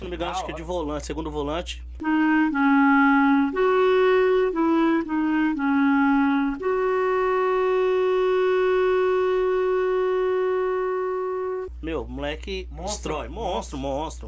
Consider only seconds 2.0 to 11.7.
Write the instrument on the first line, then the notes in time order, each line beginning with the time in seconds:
clarinet
2.00 D#4
2.50 C#4
3.52 F#4
4.52 E4
5.05 D#4
5.55 C#4
6.59 F#4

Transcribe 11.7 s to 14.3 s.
Meu, moleque Monstro, destrói. Monstro, monstro.